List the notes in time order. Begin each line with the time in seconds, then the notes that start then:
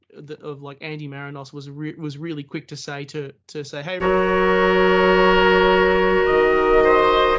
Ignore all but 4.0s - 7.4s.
4.00 F#3 F#4 A#4 C#5
6.25 D#3 D#5
6.83 C5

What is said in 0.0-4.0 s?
of like Andy Marinos was re- was really quick to say to to say, hey,